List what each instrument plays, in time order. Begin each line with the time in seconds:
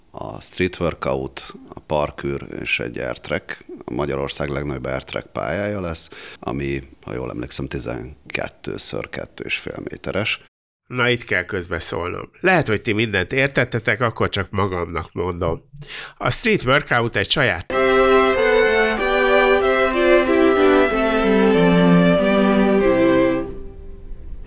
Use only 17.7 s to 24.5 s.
17.70 cello C4, viola G4, violin C5 E5
18.34 cello B3, viola A4, violin F#5
18.66 cello A3
18.96 cello B3, viola G4, violin D5 G5
19.61 cello C4, violin C5 E5
19.93 viola F4, violin D5
20.26 viola E4, violin G4 E5
20.55 cello B3, viola D4
20.90 cello A3, viola C4, violin A4
21.23 cello G3
21.53 cello F3, violin D5
22.17 cello G3, viola B3, violin G4
22.80 cello C3, viola E4, violin C5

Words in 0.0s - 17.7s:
a street workout, a parkour és egy airtrack. Magyarország legnagyobb airtrack pályája lesz, ami, ha jól emlékszem, 12-ször 2,5 méteres. Na itt kell közbeszólnom. Lehet, hogy ti mindent értettetek, akkor csak magamnak mondom. A street workout egy saját